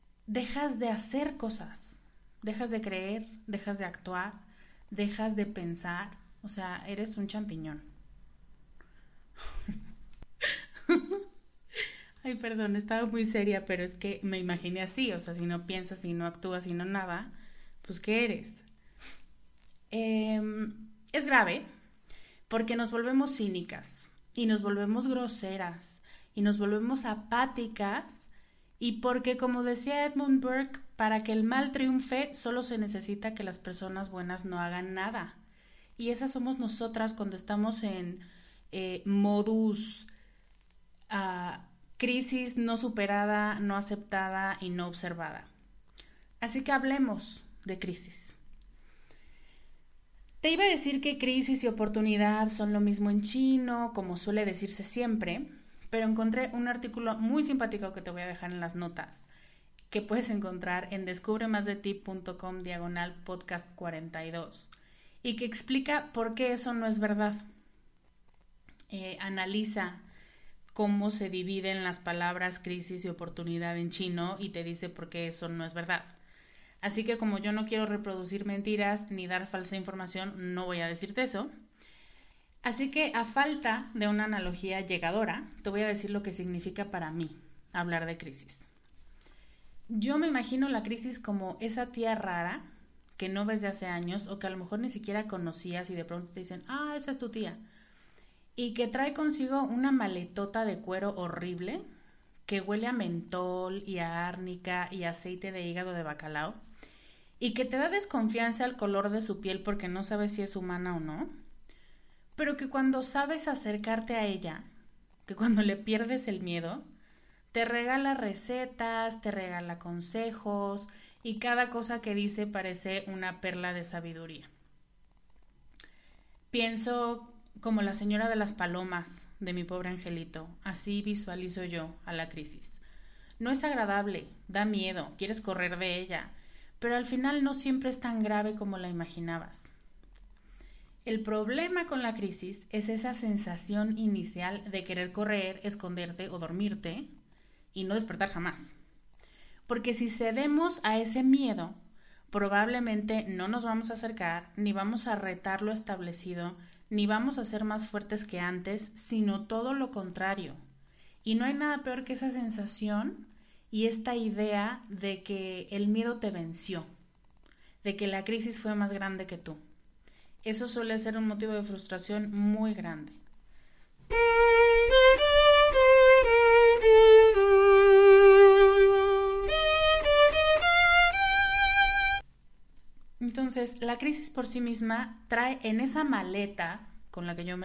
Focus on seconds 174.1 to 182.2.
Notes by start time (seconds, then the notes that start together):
174.11 A#4
174.89 C5
175.18 D5
175.72 C5
176.23 A#4
176.81 A4
177.34 G4
179.48 D#5
180.04 D5
180.32 D#5
180.61 F5
181.12 G5